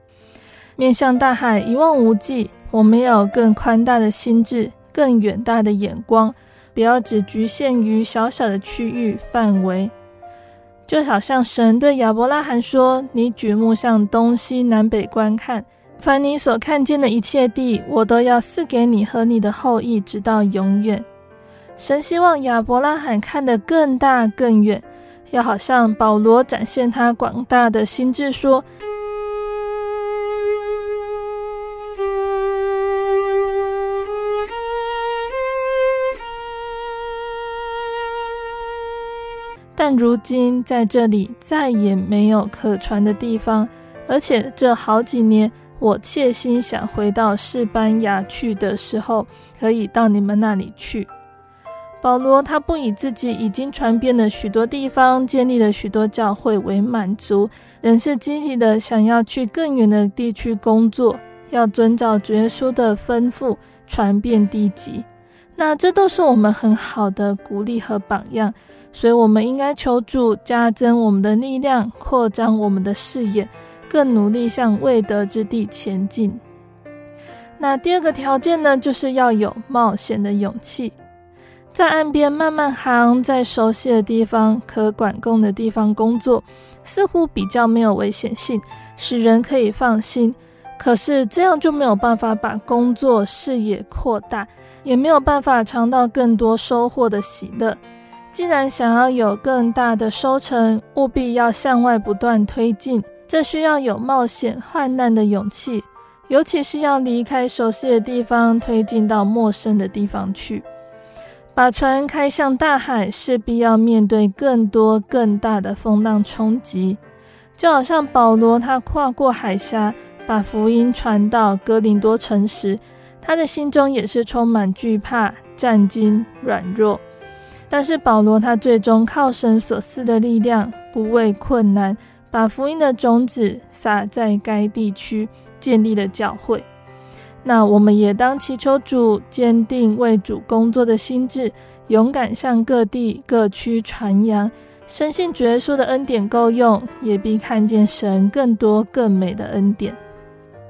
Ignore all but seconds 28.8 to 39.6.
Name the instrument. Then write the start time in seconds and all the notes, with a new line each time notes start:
violin
28.80 G#4
31.96 G4
34.05 G#4
34.49 A#4
35.30 C5
36.18 A#4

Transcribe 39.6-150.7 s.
：“但如今在这里再也没有可传的地方，而且这好几年，我切心想回到西班牙去的时候，可以到你们那里去。”保罗他不以自己已经传遍了许多地方，建立了许多教会为满足，仍是积极的想要去更远的地区工作，要遵照主耶稣的吩咐传遍地极。那这都是我们很好的鼓励和榜样，所以我们应该求主加增我们的力量，扩张我们的视野，更努力向未得之地前进。那第二个条件呢，就是要有冒险的勇气，在岸边慢慢航，在熟悉的地方、可管控的地方工作，似乎比较没有危险性，使人可以放心。可是这样就没有办法把工作视野扩大。也没有办法尝到更多收获的喜乐。既然想要有更大的收成，务必要向外不断推进，这需要有冒险患难的勇气，尤其是要离开熟悉的地方，推进到陌生的地方去。把船开向大海，势必要面对更多更大的风浪冲击。就好像保罗他跨过海峡，把福音传到哥林多城时，他的心中也是充满惧怕、战惊、软弱，但是保罗他最终靠神所赐的力量，不畏困难，把福音的种子撒在该地区，建立了教会。那我们也当祈求主坚定为主工作的心志，勇敢向各地各区传扬，深信主耶稣的恩典够用，也必看见神更多更美的恩典。